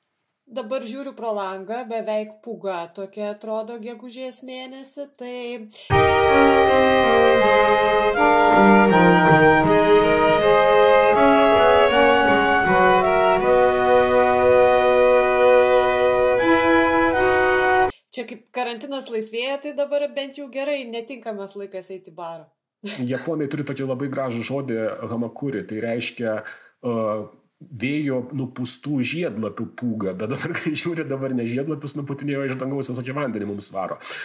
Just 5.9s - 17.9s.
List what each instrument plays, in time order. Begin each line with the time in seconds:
5.90 double bass D#4, saxophone G4, violin A#4, clarinet D#5
6.28 double bass C#4
6.67 double bass C4, violin C5
7.03 double bass A#3
7.37 double bass G#3, saxophone G#4
8.13 saxophone D4, violin A#4, clarinet F5
8.54 double bass G3
8.89 double bass F3, saxophone D#4, clarinet G5
9.29 double bass D#3
9.62 double bass G#3, violin G#4, clarinet D#5
10.02 violin A#4
10.41 saxophone G#4, violin C5
11.14 double bass C#4, violin C#5, clarinet E5
11.57 double bass B3
11.89 double bass A#3, saxophone C#4, clarinet F#5
12.28 double bass G#3
12.62 double bass F#3, saxophone F#4, violin B4
13.00 violin A#4, clarinet E5
13.40 double bass B3, violin B4, clarinet D#5
16.37 double bass E4, saxophone E4, clarinet G#5
17.12 double bass D#4, saxophone F#4, clarinet F#5